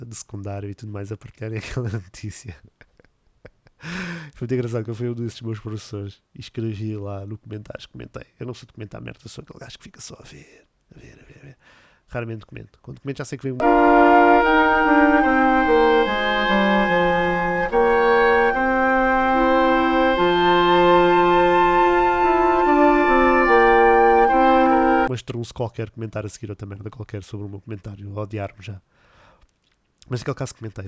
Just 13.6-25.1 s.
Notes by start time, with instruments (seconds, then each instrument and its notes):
13.60 bassoon D4, clarinet F4, oboe A#4, flute F5
14.42 bassoon D#4, clarinet D#4, flute G5
14.85 bassoon D4
15.22 bassoon C4, oboe C5
15.66 bassoon A#3
16.04 bassoon G#3, clarinet F4, flute G#5
16.47 bassoon G3
16.87 bassoon F3
17.70 bassoon A#3, oboe C#5, flute G5
18.52 bassoon C4, oboe C5
19.33 clarinet E4
20.15 bassoon F3, clarinet F4, flute A5
21.81 bassoon F4
22.22 bassoon E4
22.65 bassoon D4, oboe D5
23.07 bassoon C4
23.45 bassoon A#3, flute G5
24.28 bassoon C4, clarinet E4, oboe C5
24.70 oboe A#4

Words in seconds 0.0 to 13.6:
de secundário e tudo mais, a partilharem aquela notícia. Foi muito engraçado que eu fui um desses meus professores e escrevi lá no comentário, comentei. Eu não sou de comentar merda, sou aquele gajo que fica só a ver, a ver, a ver, a ver. Raramente comento. Quando comento já sei que vem um